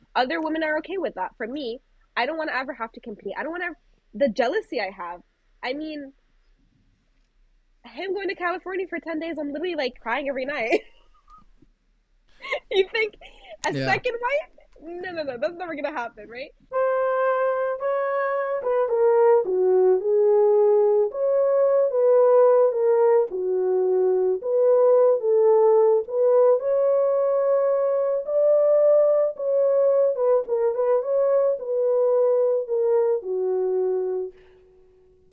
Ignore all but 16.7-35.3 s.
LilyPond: \new Staff \with { instrumentName = "horn" } { \time 4/4 \tempo 4 = 109 c''2 cis''4. b'8 | ais'4 fis'4 gis'2 | cis''4. b'4. ais'4 | fis'2 b'4. a'8~ |
a'4 b'4 cis''2~ | cis''4 d''2 cis''4~ | cis''8 b'8 ais'8 b'8 cis''4 b'4~ | b'4 ais'4 fis'2 | }